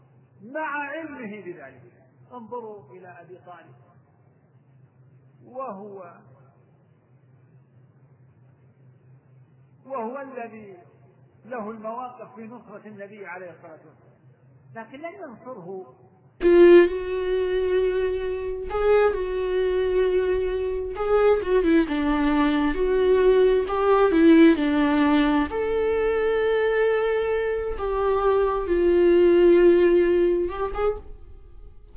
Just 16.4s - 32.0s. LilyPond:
\new Staff \with { instrumentName = "viola" } { \time 4/4 \tempo 4 = 132 f'4 fis'2.~ | fis'4 gis'4 fis'2~ | fis'2 gis'4 fis'8 e'8 | d'2 fis'2 |
g'4 e'4 d'2 | a'1~ | a'4 g'2 f'4~ | f'2. g'8 gis'8 | }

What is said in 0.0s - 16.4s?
مع علمه بذلك. انظروا إلى أبي طالب. وهو وهو الذي له المواقف في نصرة النبي عليه الصلاة والسلام. لكن لم ينصره